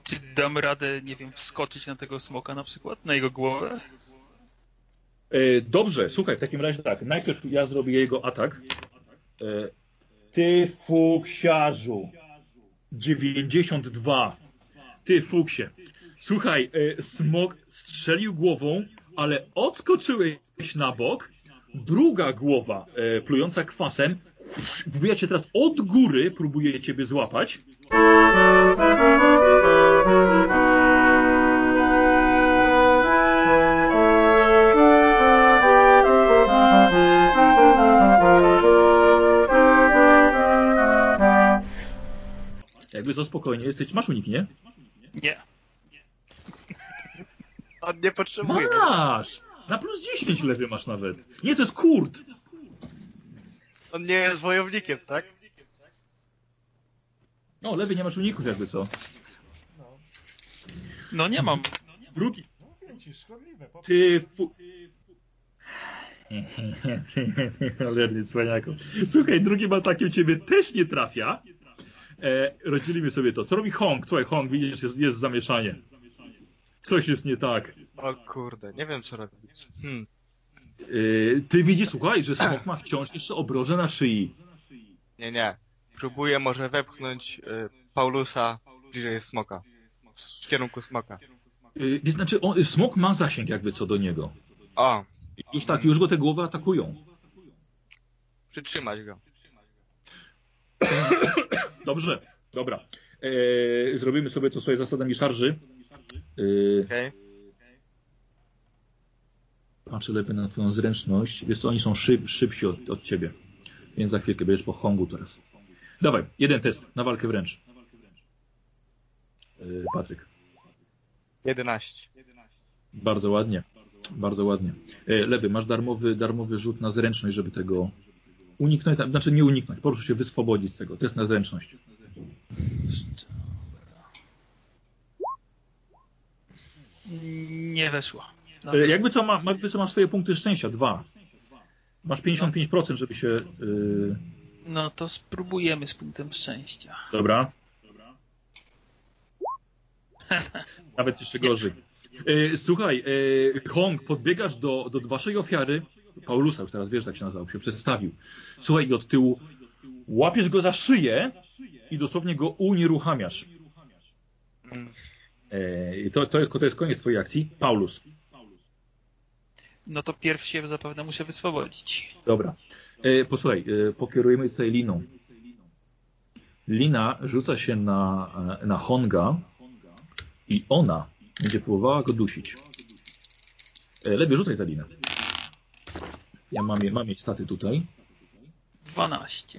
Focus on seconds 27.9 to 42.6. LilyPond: <<
  \new Staff \with { instrumentName = "flute" } { \time 4/4 \tempo 4 = 140 cis''4 d''4 e''4 d''4 | cis''4. b'2~ b'8~ | b'4 fis''2. | gis''2 e''2 |
fis''2 g''4 e''4 | f''4 gis''4 g''4 f''4~ | f''8 dis''8 d''2 c''4 | d''4 dis''2 d''4 | }
  \new Staff \with { instrumentName = "oboe" } { \time 4/4 a'2 b'8 cis''4 b'8~ | b'4 ais'4 fis'2~ | fis'4 b'2.~ | b'2 cis''2 |
d''2. c''4~ | c''1 | ais'8 a'8 ais'2 g'4~ | g'2 fis'4 g'4 | }
  \new Staff \with { instrumentName = "clarinet" } { \time 4/4 e'4 fis'4 e'8 cis'8 d'8 fis'8 | g'4 fis'8 e'8 dis'2~ | dis'1 | e'2. a'4~ |
a'2 g'2 | c'4 f'4 dis'8 d'8 c'4 | f'2. dis'4 | d'4 c'4 a4 b4 | }
  \new Staff \with { instrumentName = "bassoon" } { \time 4/4 a4 fis4 gis8 ais8 b4 | e4 fis4 b,2~ | b,2. b4 | e'4 e4 a2 |
d'4 c'4 b4 c'8 ais8 | gis8 g8 f4 c'8 ais8 a8 g8 | f4 ais2 c'4 | b4 c'2 g4 | }
>>